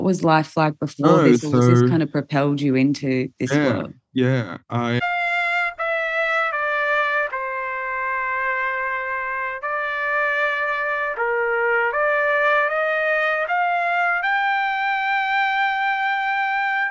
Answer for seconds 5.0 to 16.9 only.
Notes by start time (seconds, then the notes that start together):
5.00 F5
5.78 E5
6.51 D5
7.31 C5
9.62 D5
11.17 A#4
11.92 D5
12.69 D#5
13.48 F5
14.22 G5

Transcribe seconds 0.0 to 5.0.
was life like before No, this or was this kind of propelled you into this Yeah. world Yeah, I